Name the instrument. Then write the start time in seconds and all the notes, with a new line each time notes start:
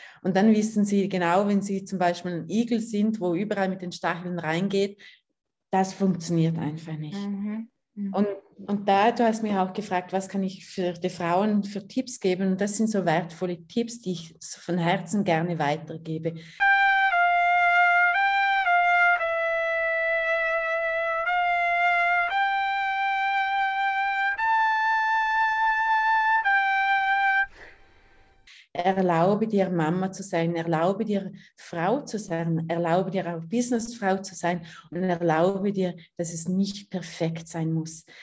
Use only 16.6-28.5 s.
trumpet
16.60 G5
17.11 F5
18.14 G5
18.65 F5
19.19 E5
21.26 F5
22.29 G5
24.37 A5
26.44 G5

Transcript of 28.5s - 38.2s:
Erlaube dir, Mama zu sein, erlaube dir, Frau zu sein, erlaube dir auch Businessfrau zu sein und erlaube dir, dass es nicht perfekt sein muss.